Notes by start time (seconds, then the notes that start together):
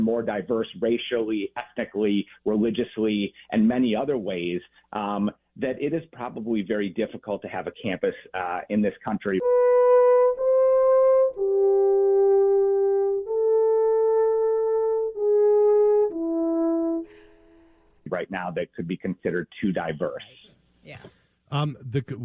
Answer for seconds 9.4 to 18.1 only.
9.40 B4
10.37 C5
11.36 G4
13.26 A4
15.14 G#4
16.10 E4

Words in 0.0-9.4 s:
more diverse racially, ethnically, religiously, and many other ways, um, that it is probably very difficult to have a campus uh, in this country